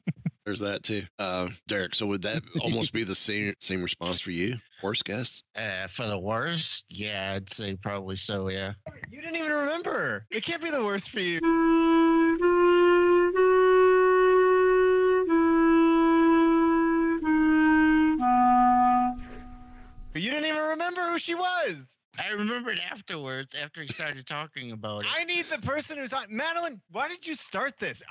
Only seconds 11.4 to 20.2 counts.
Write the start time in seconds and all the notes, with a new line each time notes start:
11.40 E4
12.38 F4
13.32 F#4
15.25 E4
17.21 D#4
18.17 B3